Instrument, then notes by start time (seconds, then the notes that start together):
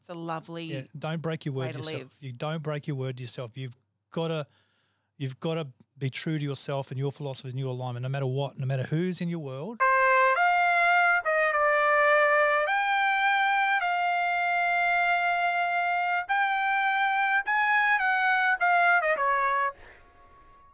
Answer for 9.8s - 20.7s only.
trumpet
9.80 C5
10.35 F5
11.24 D#5
11.52 D5
12.66 G5
13.80 F5
16.28 G5
17.45 G#5
17.99 F#5
18.60 F5
19.01 D#5
19.16 C#5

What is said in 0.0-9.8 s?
it's a lovely Yeah, don't break your way word to yourself. live. You don't break your word to yourself. You've got to, you've got to be true to yourself and your philosophy and your alignment, no matter what, no matter who's in your world.